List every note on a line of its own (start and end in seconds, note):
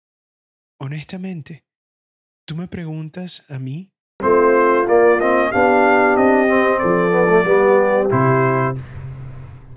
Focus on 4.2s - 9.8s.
4.20 4.87 A3
4.20 4.85 C4
4.20 5.50 F4
4.20 4.87 C5
4.87 5.19 A#3
4.87 5.52 A#3
4.87 5.20 D5
5.20 5.52 C4
5.20 5.52 D#5
5.50 6.16 B3
5.50 6.48 D4
5.50 6.79 G4
5.50 6.16 F5
6.16 6.81 C4
6.16 6.79 D#5
6.48 7.10 C4
6.79 7.44 F3
6.79 7.44 A4
6.79 8.08 D5
7.10 7.27 B3
7.28 7.44 A3
7.44 8.09 G3
7.44 8.09 B3
7.44 8.76 G4
8.10 8.76 C3
8.10 8.74 E4
8.10 8.76 C5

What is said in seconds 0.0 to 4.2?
Honestamente, tú me preguntas a mí